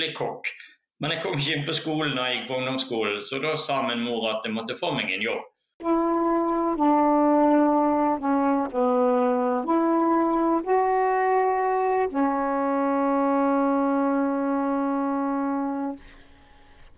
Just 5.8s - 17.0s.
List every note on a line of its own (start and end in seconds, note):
5.80 6.75 E4
6.75 8.18 D4
8.18 8.67 C#4
8.71 9.64 B3
9.64 10.61 E4
10.63 12.08 F#4
12.09 15.96 C#4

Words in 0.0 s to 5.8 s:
bli kokk. Men jeg kom ikke inn på skolen da jeg gikk på ungdomsskolen, så da sa min mor at jeg måtte få meg en jobb.